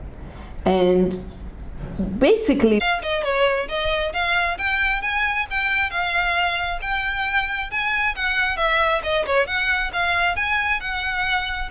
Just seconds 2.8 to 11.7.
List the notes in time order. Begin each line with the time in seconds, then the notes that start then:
2.80 F5
3.02 D#5
3.23 C#5
3.68 D#5
4.13 F5
4.58 G5
5.01 G#5
5.50 G5
5.90 F5
6.81 G5
7.71 G#5
8.15 F#5
8.56 E5
9.03 D#5
9.25 C#5
9.46 F#5
9.93 F5
10.36 G#5
10.80 F#5